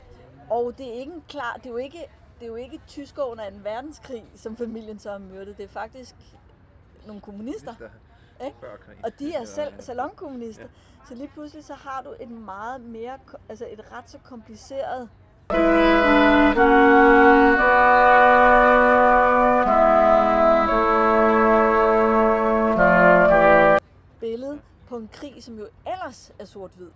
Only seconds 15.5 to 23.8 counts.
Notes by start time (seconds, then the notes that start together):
15.50 G#3 E4 B4 E5
16.02 D4
16.54 A#3 C#4 F#4 F#5
17.57 B3 D5
19.65 G#3 E4 E5
20.67 A3 C#5
22.75 F3 F4 D5
23.29 E3 G4